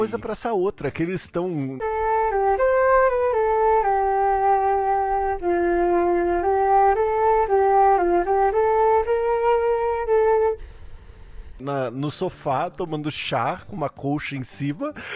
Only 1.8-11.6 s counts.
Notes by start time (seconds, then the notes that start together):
1.80 A4
2.31 G4
2.58 C5
3.09 B4
3.33 A4
3.83 G4
5.40 F4
6.42 G4
6.95 A4
7.48 G4
7.97 F4
8.25 G4
8.52 A4
9.05 A#4
10.06 A4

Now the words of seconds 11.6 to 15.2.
no sofá tomando chá com uma colcha em cima.